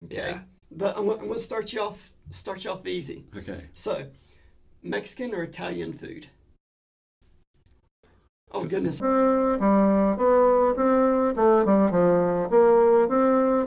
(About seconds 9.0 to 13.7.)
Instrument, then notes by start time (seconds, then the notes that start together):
bassoon
9.00 C4
9.59 G3
10.16 B3
10.76 C4
11.36 A3
11.65 G3
11.90 F3
12.50 A#3
13.08 C4